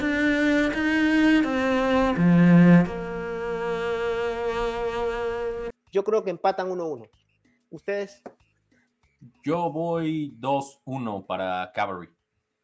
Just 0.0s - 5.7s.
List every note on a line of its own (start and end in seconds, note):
0.00 0.71 D4
0.73 1.44 D#4
1.44 2.15 C4
2.16 2.85 F3
2.85 5.70 A#3